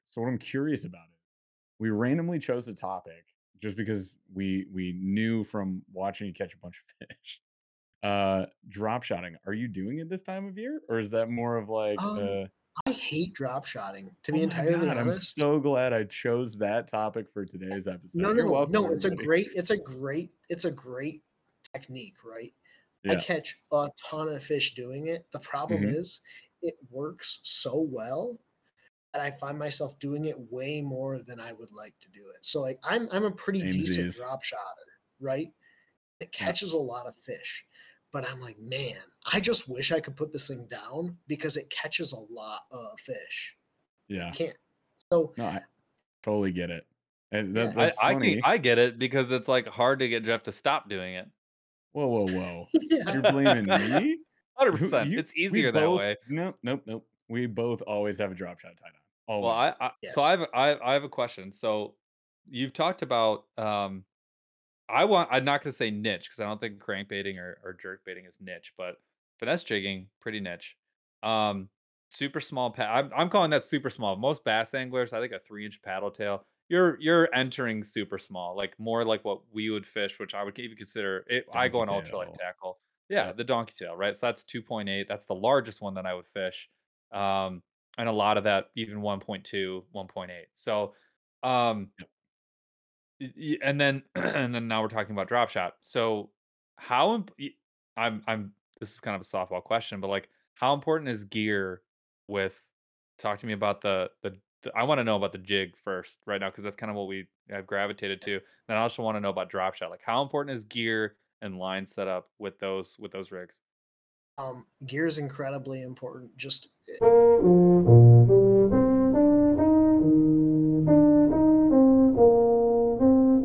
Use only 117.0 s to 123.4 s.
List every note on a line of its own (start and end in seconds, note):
117.01 117.42 A#3
117.42 117.85 F3
117.86 118.27 A#2
118.27 118.70 G3
118.71 119.13 C4
119.13 119.56 D4
119.57 120.00 D#4
120.00 120.86 D#3
120.86 121.29 D4
121.31 121.70 D#4
121.70 122.13 C4
122.16 122.99 A#3
122.99 123.42 C4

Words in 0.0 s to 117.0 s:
So what I'm curious about it, we randomly chose a topic just because we we knew from watching you catch a bunch of fish. Uh drop shotting. Are you doing it this time of year? Or is that more of like Um, uh I hate drop shotting. To be oh entirely God, I'm so glad I chose that topic for today's episode. no, no, welcome, no. It's a great, it's a great, it's a great technique, right? I catch a ton of fish doing it. The problem Mhm. is, it works so well I find myself doing it way more than I would like to do it. So, like, I'm I'm a pretty decent Samesies. drop shotter, right? It catches a lot of fish, but I'm like, man, I just wish I could put this thing down because it catches a lot of fish. Yeah. I can't. So No, I totally get it. And that, Yeah. I, that's I funny. think I get it because it's like hard to get Jeff to stop doing it. whoa, whoa, whoa. yeah, You're blaming me? 100%. you- It's easier that both- way. Nope, nope, nope. We both always have a drop shot tied on. Always. Well, I, I Yes. so I have I, I have a question. So you've talked about um I want I'm not gonna say niche because I don't think crankbaiting or, or jerk baiting is niche, but finesse jigging, pretty niche. Um super small pad I'm I'm calling that super small. Most bass anglers, I think a three inch paddle tail. You're you're entering super small, like more like what we would fish, which I would even consider it I go on Donkey ultralight tackle. Yeah, Yep. the donkey tail, right? So that's 2.8. That's the largest one that I would fish. Um, and a lot of that even 1.2, 1.8. So, um, Yep. y- y- and then and then now we're talking about drop shot. So, how imp- I'm I'm this is kind of a softball question, but like, how important is gear with? Talk to me about the the. the I want to know about the jig first right now because that's kind of what we have gravitated to. Then I also want to know about drop shot. Like, how important is gear and line setup with those with those rigs? Um, gear is incredibly important. Just,